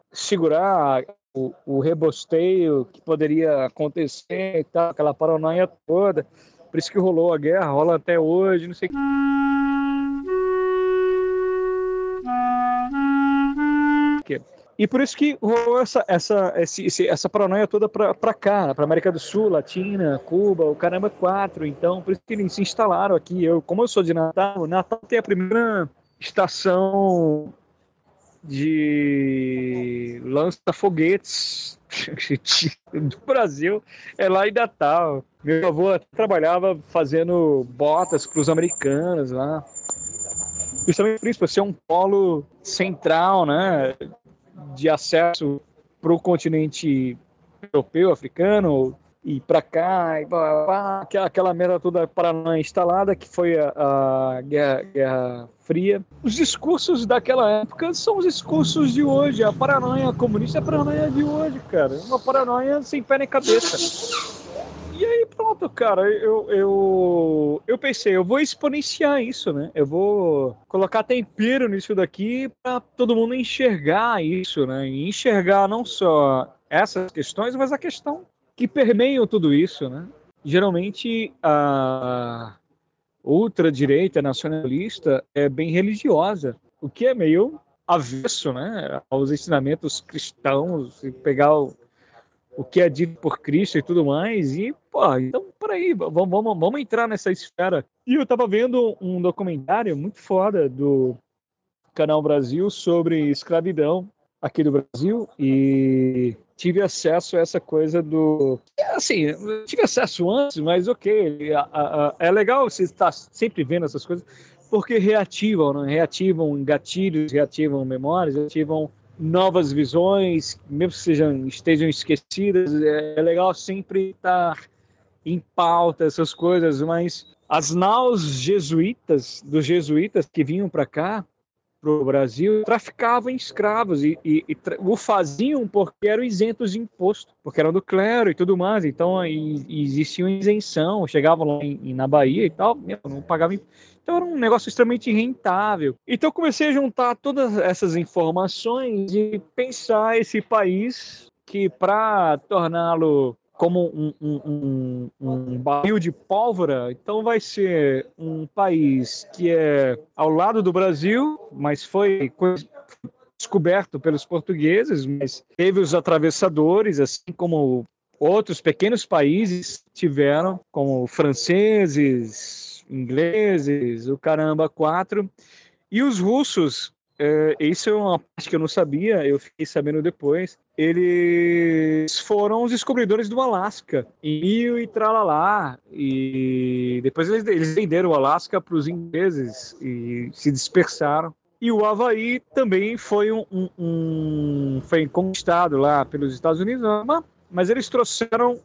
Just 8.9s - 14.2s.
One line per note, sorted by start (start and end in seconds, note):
8.90 10.23 C#4
10.23 12.22 F#4
12.22 12.88 B3
12.88 13.54 C#4
13.54 14.20 D4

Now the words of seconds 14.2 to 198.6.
quê. E por isso que rolou essa, essa, essa paranoia toda para cá, para América do Sul, Latina, Cuba, o caramba, quatro. Então, por isso que eles se instalaram aqui. Eu, como eu sou de Natal, Natal tem a primeira estação de lança-foguetes do Brasil, é lá em Natal. Meu avô trabalhava fazendo botas para os americanos lá. Justamente por isso, por ser um polo central, né? De acesso para o continente europeu, africano e para cá, e blá, blá, blá, aquela merda toda paranoia instalada que foi a, a Guerra, Guerra Fria. Os discursos daquela época são os discursos de hoje. A paranoia comunista é a paranoia de hoje, cara. Uma paranoia sem pé nem cabeça. E aí, pronto, cara, eu, eu, eu pensei, eu vou exponenciar isso, né? Eu vou colocar tempero nisso daqui para todo mundo enxergar isso, né? E enxergar não só essas questões, mas a questão que permeiam tudo isso, né? Geralmente a ultradireita nacionalista é bem religiosa, o que é meio avesso, né, aos ensinamentos cristãos, pegar o o que é dito por Cristo e tudo mais. E, pô, então, peraí, vamos, vamos, vamos entrar nessa esfera. E eu tava vendo um documentário muito foda do Canal Brasil sobre escravidão aqui do Brasil e tive acesso a essa coisa do. Assim, tive acesso antes, mas ok. é legal você estar sempre vendo essas coisas, porque reativam, né? reativam gatilhos, reativam memórias, reativam novas visões, mesmo que sejam, estejam esquecidas, é, é legal sempre estar em pauta essas coisas, mas as naus jesuítas, dos jesuítas que vinham para cá, para o Brasil, traficavam escravos e, e, e o faziam porque eram isentos de imposto, porque eram do clero e tudo mais. Então, e, existia uma isenção, chegavam lá em, na Bahia e tal, não pagavam. Então era um negócio extremamente rentável. Então eu comecei a juntar todas essas informações e pensar esse país que para torná-lo como um, um, um, um, barril de pólvora, então vai ser um país que é ao lado do Brasil, mas foi descoberto pelos portugueses, mas teve os atravessadores, assim como outros pequenos países tiveram, como franceses, ingleses, o caramba, quatro. E os russos, é, isso é uma parte que eu não sabia, eu fiquei sabendo depois. Eles foram os descobridores do Alasca, em mil e tralalá. E depois eles, eles venderam o Alasca para os ingleses e se dispersaram. E o Havaí também foi um, um, um, foi conquistado lá pelos Estados Unidos, mas eles trouxeram